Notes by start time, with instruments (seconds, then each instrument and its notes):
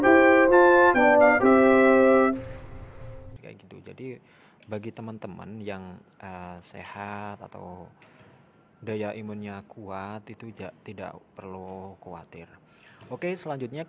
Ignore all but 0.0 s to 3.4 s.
0.00 tuba E4, trombone G4, horn C5, trumpet G5
0.49 tuba F4, trombone F4, trumpet A5
0.94 tuba B3, trombone D4, horn D5, trumpet G5
1.20 trumpet F5
1.40 tuba C4, trombone G4, horn C5, trumpet E5